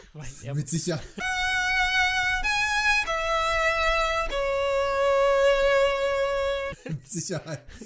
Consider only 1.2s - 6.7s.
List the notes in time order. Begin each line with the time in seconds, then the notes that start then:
1.20 F#5
2.43 G#5
3.06 E5
4.30 C#5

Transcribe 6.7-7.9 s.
mit Sicherheit.